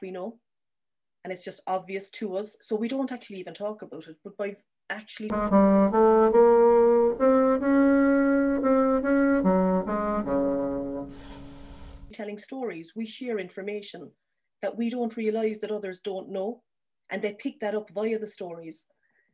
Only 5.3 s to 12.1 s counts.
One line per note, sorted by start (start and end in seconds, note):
5.30 5.50 G#3
5.50 5.91 G3
5.91 6.31 A3
6.31 7.14 A#3
7.18 7.59 C4
7.59 8.61 C#4
8.61 9.02 C4
9.02 9.43 C#4
9.43 9.84 F#3
9.86 10.24 G#3
10.24 11.07 C#3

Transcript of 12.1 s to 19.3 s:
telling stories, we share information that we don't realize that others don't know. And they pick that up via the stories.